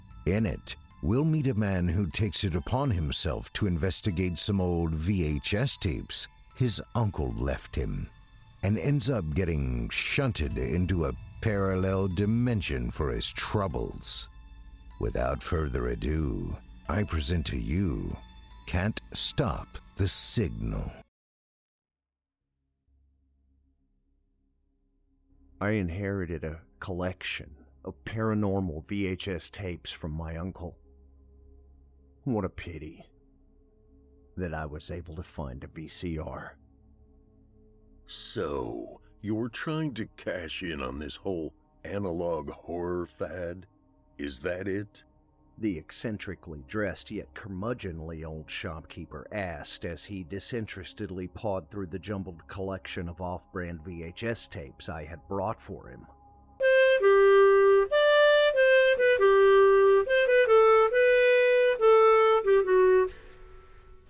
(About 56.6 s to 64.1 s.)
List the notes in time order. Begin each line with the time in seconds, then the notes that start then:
56.60 C5
57.00 G4
57.90 D5
58.54 C5
58.97 B4
59.19 G4
60.06 C5
60.27 B4
60.47 A4
60.91 B4
61.79 A4
62.44 G4
62.64 F#4